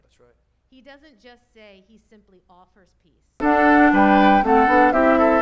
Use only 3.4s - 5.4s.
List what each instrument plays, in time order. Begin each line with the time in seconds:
3.40 bassoon D4, clarinet D4, oboe A4, flute F#5
3.92 bassoon G3, oboe B4, flute G5
4.42 bassoon A3, clarinet C4, oboe A4, flute F#5
4.67 bassoon B3, clarinet D4
4.92 bassoon C4, clarinet E4, oboe G4, flute E5
5.18 oboe A4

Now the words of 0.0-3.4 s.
That's right. He doesn't just say he simply offers peace.